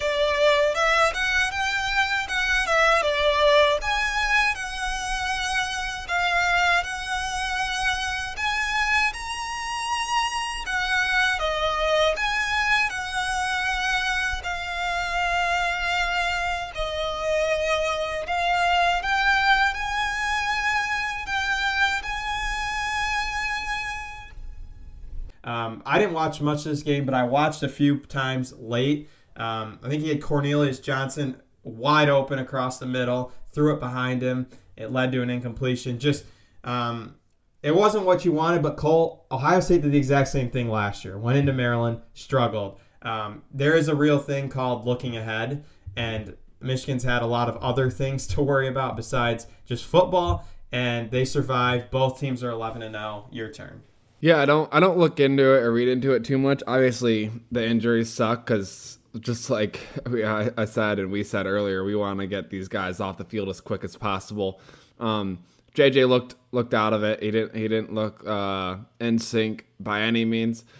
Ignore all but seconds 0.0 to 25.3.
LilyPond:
\new Staff \with { instrumentName = "violin" } { \time 4/4 \tempo 4 = 79 d''4 e''8 fis''8 g''4 fis''8 e''8 | d''4 gis''4 fis''2 | f''4 fis''2 gis''4 | ais''2 fis''4 dis''4 |
gis''4 fis''2 f''4~ | f''2 dis''2 | f''4 g''4 gis''2 | g''4 gis''2. | }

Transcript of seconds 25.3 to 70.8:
Um, I didn't watch much of this game, but I watched a few times late. Um, I think he had Cornelius Johnson wide open across the middle, threw it behind him. It led to an incompletion. Just um, it wasn't what you wanted, but Cole, Ohio State did the exact same thing last year. Went into Maryland, struggled. Um, there is a real thing called looking ahead, and Michigan's had a lot of other things to worry about besides just football, and they survived. Both teams are 11 and 0. Your turn. Yeah, I don't I don't look into it or read into it too much. Obviously, the injuries suck because just like we, I, I, said and we said earlier, we want to get these guys off the field as quick as possible. Um, JJ looked looked out of it. He didn't he didn't look uh, in sync by any means.